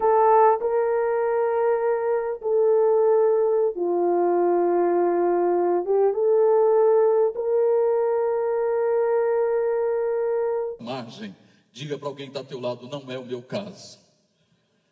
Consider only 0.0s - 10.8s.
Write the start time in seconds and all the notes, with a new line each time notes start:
0.00 A4
0.61 A#4
2.41 A4
3.75 F4
5.85 G4
6.13 A4
7.35 A#4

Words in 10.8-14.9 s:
margem? Diga para alguém que está ao teu lado: não é o meu caso.